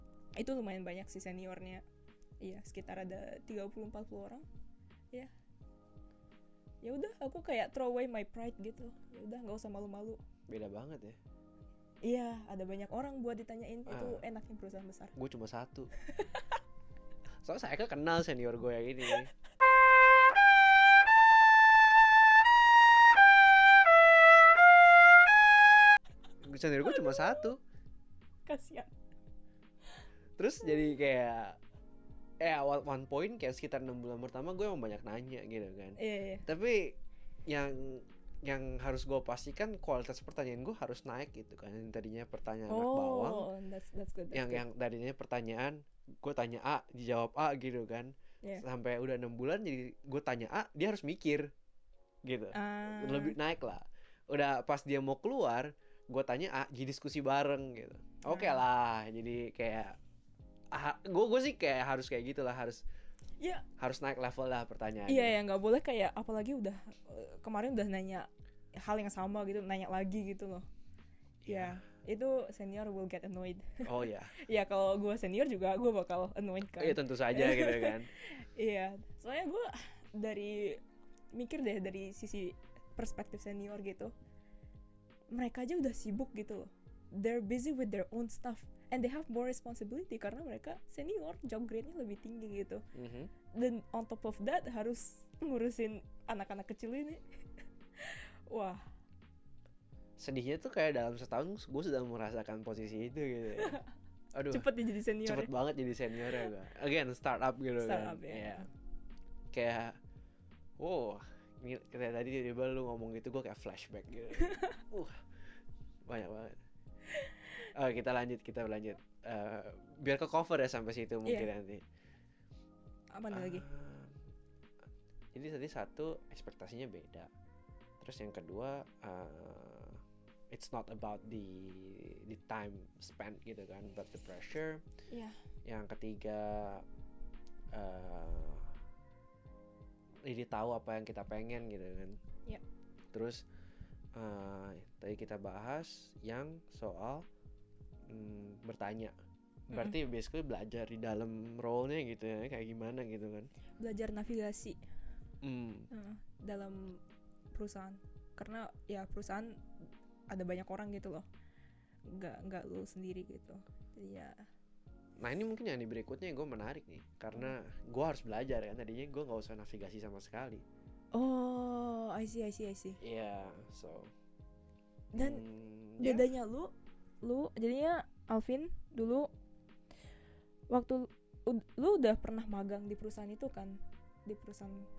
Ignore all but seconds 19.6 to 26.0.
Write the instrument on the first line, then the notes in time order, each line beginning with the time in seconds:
trumpet
19.60 C5
20.34 G5
21.06 A5
22.44 A#5
23.15 G5
23.85 E5
24.56 F5
25.26 G#5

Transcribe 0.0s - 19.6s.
itu lumayan banyak sih seniornya iya sekitar ada 30-40 orang ya ya udah aku kayak throw away my pride gitu ya udah nggak usah malu-malu Beda banget ya. iya ada banyak orang buat ditanyain itu Ah. enaknya perusahaan besar Gue cuma satu. Soalnya saya kan kenal senior gue yang ini.